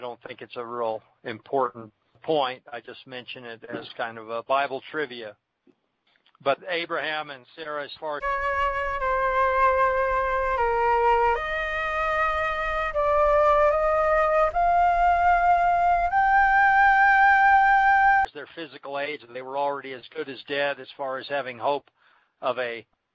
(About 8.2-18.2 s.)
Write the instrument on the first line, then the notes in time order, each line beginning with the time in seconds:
flute
8.21 C#5
9.00 C5
10.57 A#4
11.35 D#5
12.93 D5
13.70 D#5
14.52 F5
16.09 G5